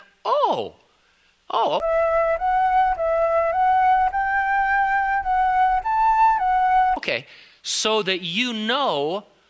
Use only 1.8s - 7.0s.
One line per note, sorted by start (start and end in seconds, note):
1.80 2.37 E5
2.38 2.95 F#5
2.96 3.52 E5
3.52 4.09 F#5
4.11 5.23 G5
5.23 5.80 F#5
5.84 6.38 A5
6.38 6.95 F#5